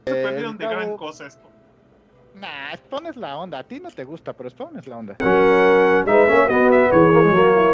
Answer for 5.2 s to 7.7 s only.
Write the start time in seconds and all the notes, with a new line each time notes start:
5.20 F#3 C#4 A#4 F#5
6.05 G#3 D#4 B4 E5
6.28 A#3 C#4 C#5
6.47 B3 F#4 D#5
6.71 E5
6.91 E3 G#4 C#5
7.12 A#3
7.23 G#3
7.30 F#3 A#3 F#4
7.56 E4